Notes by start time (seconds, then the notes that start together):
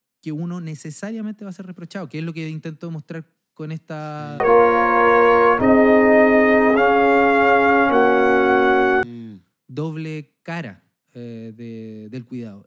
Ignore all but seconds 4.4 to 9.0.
4.40 A#3 F4 A#4 C#5
5.58 C4 D#4 G#4 D#5
6.75 C#4 F5
7.89 A#3 F#4 F#5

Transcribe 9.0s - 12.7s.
Sí. doble cara eh, de- del cuidado.